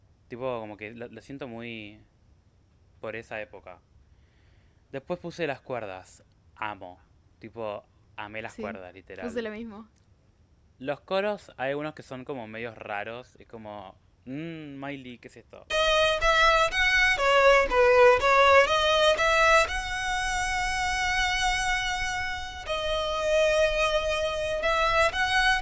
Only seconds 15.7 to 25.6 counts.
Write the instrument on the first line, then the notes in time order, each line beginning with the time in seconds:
violin
15.70 D#5
16.21 E5
16.71 F#5
17.17 C#5
17.69 B4
18.20 C#5
18.67 D#5
19.17 E5
19.68 F#5
22.66 D#5
24.62 E5
25.12 F#5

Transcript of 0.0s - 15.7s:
Tipo, como que la, la siento muy por esa época. Después puse las cuerdas, amo. Tipo, amé las Sí, cuerdas, literal. Puse lo mismo. Los coros, hay algunos que son como medios raros, es como, mmm, Miley, ¿qué es esto?